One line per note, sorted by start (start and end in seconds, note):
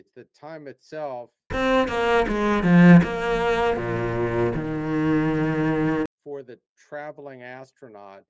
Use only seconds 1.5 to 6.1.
1.52 1.88 C4
1.88 2.26 A#3
2.28 2.63 G#3
2.63 3.01 F3
3.03 3.76 A#3
3.76 4.52 A#2
4.54 6.06 D#3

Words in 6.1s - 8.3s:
for the traveling astronaut